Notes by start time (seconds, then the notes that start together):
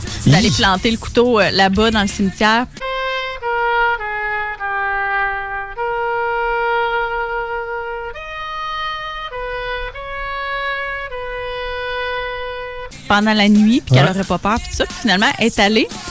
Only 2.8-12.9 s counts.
2.80 C5
3.41 A#4
3.98 G#4
4.58 G4
5.76 A#4
8.14 D#5
9.31 B4
9.93 C#5
11.10 B4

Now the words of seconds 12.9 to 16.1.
pendant la nuit, puis qu'elle Ouais. aurait pas peur, puis tout ça. Puis finalement, elle est allée.